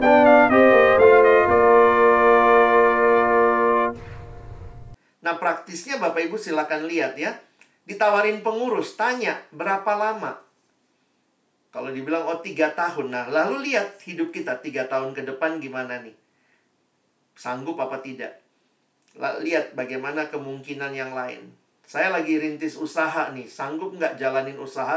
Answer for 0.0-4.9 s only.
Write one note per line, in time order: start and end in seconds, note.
0.00 0.49 B3
0.00 0.51 D4
0.00 0.48 D5
0.00 0.25 G5
0.25 0.49 F5
0.48 0.71 C4
0.48 1.00 G4
0.48 1.45 C5
0.48 0.98 D#5
0.71 0.96 A#3
0.97 1.45 A3
0.97 3.94 F4
0.97 1.23 F5
1.23 1.48 D#5
1.45 3.91 A#3
1.45 3.89 A#4
1.45 3.93 D5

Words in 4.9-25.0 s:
Nah praktisnya Bapak Ibu silakan lihat ya Ditawarin pengurus, tanya berapa lama. Kalau dibilang, oh tiga tahun. Nah, lalu lihat hidup kita tiga tahun ke depan gimana nih. Sanggup apa tidak. Lihat bagaimana kemungkinan yang lain. Saya lagi rintis usaha nih. Sanggup nggak jalanin usaha